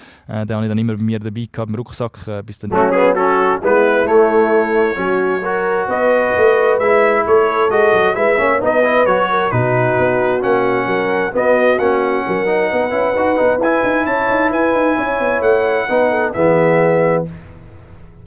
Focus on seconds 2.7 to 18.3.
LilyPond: <<
  \new Staff \with { instrumentName = "trumpet" } { \time 4/4 \tempo 4 = 132 fis'8 gis'8 a'4 b'4 cis''4~ | cis''2. dis''4~ | dis''4 e''4 cis''4 dis''4 | e''4 dis''4 cis''4 b'4~ |
b'4 fis''2 dis''4 | fis''1 | gis''4 a''4 gis''2 | fis''2 e''2 | }
  \new Staff \with { instrumentName = "horn" } { \time 4/4 cis'4 fis'4 e'2~ | e'4 fis'4 ais'4 b'4~ | b'2 a'2 | b'8 cis''8 b'4. ais'8 fis'4~ |
fis'2 ais'4 fis'4~ | fis'4 ais'4 b'2~ | b'4 cis''4 b'4 cis''4~ | cis''4 b'8 a'8 gis'2 | }
  \new Staff \with { instrumentName = "trombone" } { \time 4/4 a8 b8 cis'4 b4 a4~ | a4 cis'4 fis'2~ | fis'4 e'2 fis'4 | e'8 cis'8 dis'8 e'8 fis'4 dis'4~ |
dis'4 cis'2 b4 | cis'4. dis'4 e'8 fis'8 dis'8 | e'1~ | e'4 dis'4 b2 | }
  \new Staff \with { instrumentName = "tuba" } { \time 4/4 fis2 gis4 a4~ | a4 fis2 b4 | a4 gis4 a4 gis8 fis8 | gis8 ais8 b4 fis4 b,4 |
b4 ais4 fis4 b4 | ais4 fis4 b8 cis'8 dis'8 b8 | e'8 dis'8 cis'8 dis'8 e'8 dis'8 cis'8 b8 | a4 b4 e2 | }
>>